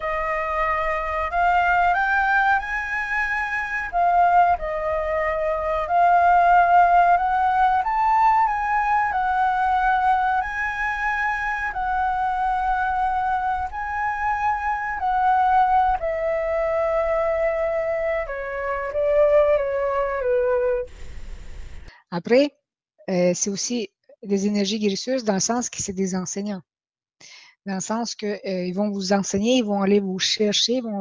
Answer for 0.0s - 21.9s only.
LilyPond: \new Staff \with { instrumentName = "flute" } { \time 4/4 \tempo 4 = 92 dis''2 f''4 g''4 | gis''2 f''4 dis''4~ | dis''4 f''2 fis''4 | a''4 gis''4 fis''2 |
gis''2 fis''2~ | fis''4 gis''2 fis''4~ | fis''8 e''2.~ e''8 | cis''4 d''4 cis''4 b'4 | }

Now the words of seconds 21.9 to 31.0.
Après, c'est aussi des énergies guérisseuses dans le sens que c'est des enseignants. Dans le sens que ils vont vous enseigner, ils vont aller vous chercher, ils vont